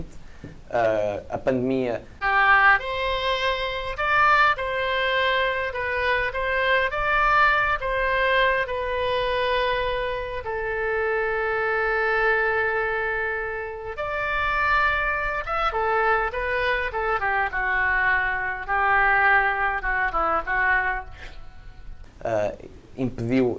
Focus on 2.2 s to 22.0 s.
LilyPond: \new Staff \with { instrumentName = "oboe" } { \time 4/4 \tempo 4 = 102 g'4 c''2 d''4 | c''2 b'4 c''4 | d''4. c''4. b'4~ | b'2 a'2~ |
a'1 | d''2~ d''8 e''8 a'4 | b'4 a'8 g'8 fis'2 | g'2 fis'8 e'8 fis'4 | }